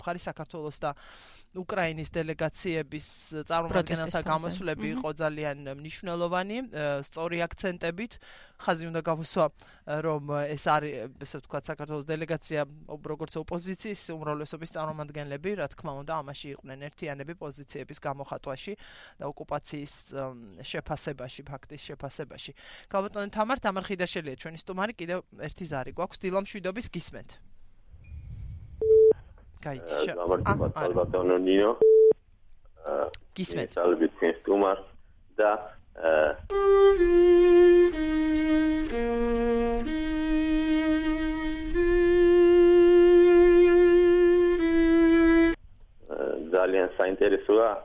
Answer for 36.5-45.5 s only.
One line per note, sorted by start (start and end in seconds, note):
36.50 36.96 G4
36.96 37.92 F4
37.92 38.87 D#4
38.91 39.85 A#3
39.85 41.74 D#4
41.74 44.59 F4
44.59 45.54 E4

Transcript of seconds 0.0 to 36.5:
მხარი საქართველოს და უკრაინის დელეგაციების წარმომადგენელთა გამოსვლები იყო ძალიან მნიშვნელოვანი სწორი აქცენტებით. ხაზი უნდა გავუსვა რომ ეს არის ესე ვთქვა საქართველოს დელეგაცია როგორც ოპოზიციის უმრავლესობის წარმომადგენლები რა თქმა უნდა ამაში იყვნენ ერთიანები პოზიციების გამოხატვაში და ოკუპაციის შეფასებაში ფაქტის შეფასებაში. ქალბატონი თამარ და შეიძლება ჩვენი სტუმარი კიდევ ერთი ზარი გვაქვს. დილამშვიდობის გისმენთ. გაიჩი გამარჯობა ბატონო ნინო გისმენთ. ალბათ ჩვენი სტუმარს და